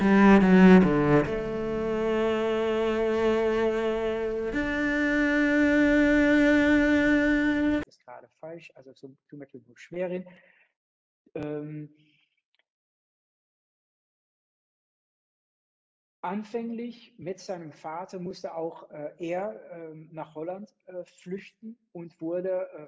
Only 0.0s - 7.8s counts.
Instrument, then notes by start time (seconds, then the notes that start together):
cello
0.00 G3
0.41 F#3
0.83 D3
1.25 A3
4.53 D4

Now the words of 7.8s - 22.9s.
das gerade falsch, also zu, zu Mecklenburg-Schwerin. Ähm, anfänglich mit seinem Vater musste auch äh, er ähm, nach Holland äh, flüchten und wurde